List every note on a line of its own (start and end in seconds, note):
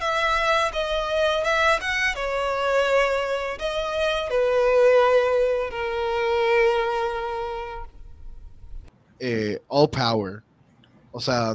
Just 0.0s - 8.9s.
0.00 0.71 E5
0.72 1.44 D#5
1.44 1.79 E5
1.80 2.15 F#5
2.15 3.58 C#5
3.59 4.30 D#5
4.30 5.70 B4
5.70 7.84 A#4